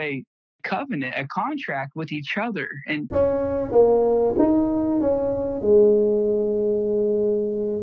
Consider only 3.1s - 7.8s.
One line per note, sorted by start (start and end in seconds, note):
3.12 3.71 C#4
3.71 4.34 A#3
4.38 5.00 D#4
5.00 5.61 C#4
5.61 7.82 G#3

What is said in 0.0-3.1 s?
a covenant, a contract with each other. And,